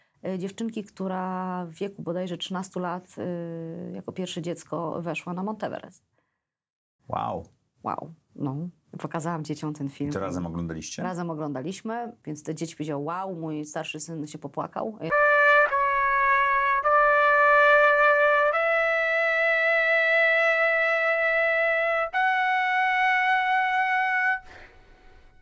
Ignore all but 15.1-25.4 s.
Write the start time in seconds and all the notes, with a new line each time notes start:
15.10 D5
15.70 C#5
16.83 D5
18.52 E5
22.13 F#5